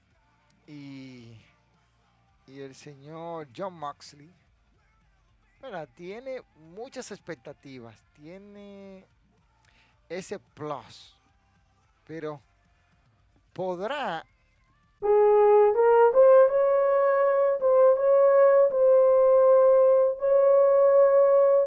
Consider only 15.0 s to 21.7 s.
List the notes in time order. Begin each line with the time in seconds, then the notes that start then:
15.02 G#4
15.74 A#4
16.13 C5
16.48 C#5
17.60 C5
17.96 C#5
18.70 C5
20.19 C#5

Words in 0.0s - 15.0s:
y, y el señor John Moxley tiene muchas expectativas, tiene ese plus, pero podrá,